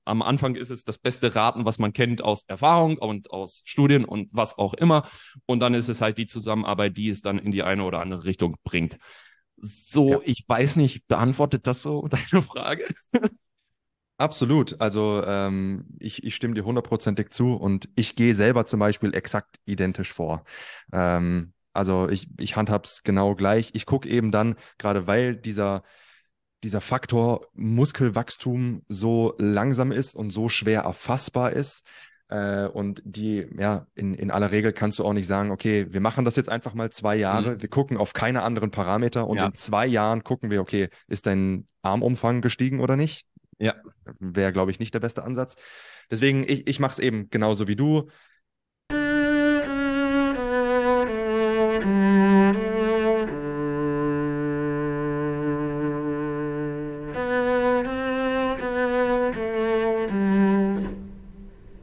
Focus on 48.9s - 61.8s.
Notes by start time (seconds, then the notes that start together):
48.90 D4
49.65 C#4
50.35 B3
51.07 A3
51.83 G3
52.54 A3
53.30 D3
57.14 B3
57.85 C4
58.59 B3
59.34 A3
60.10 G3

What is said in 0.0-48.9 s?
Am Anfang ist es das beste Raten, was man kennt aus Erfahrung und aus Studien und was auch immer. Und dann ist es halt die Zusammenarbeit, die es dann in die eine oder andere Richtung bringt. So, ja. ich weiß nicht, beantwortet das so deine Frage? Absolut. Also ähm, ich, ich stimme dir hundertprozentig zu und ich gehe selber zum Beispiel exakt identisch vor. Ähm, also ich, ich handhab's genau gleich. Ich gucke eben dann, gerade weil dieser dieser Faktor Muskelwachstum so langsam ist und so schwer erfassbar ist. Äh, und die, ja, in, in aller Regel kannst du auch nicht sagen, okay, wir machen das jetzt einfach mal zwei Jahre, mhm. wir gucken auf keine anderen Parameter und ja. in zwei Jahren gucken wir, okay, ist dein Armumfang gestiegen oder nicht? Ja. Wäre, glaube ich, nicht der beste Ansatz. Deswegen, ich, ich mache es eben genauso wie du.